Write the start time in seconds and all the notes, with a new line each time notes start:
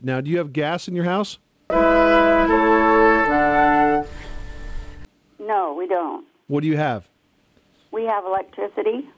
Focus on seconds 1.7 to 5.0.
1.70 G#3 E4 B4 E5
2.47 A3 A4 C#5
3.25 D3 D4 F#5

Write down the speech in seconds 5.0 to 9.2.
No, we don't. What do you have? We have electricity.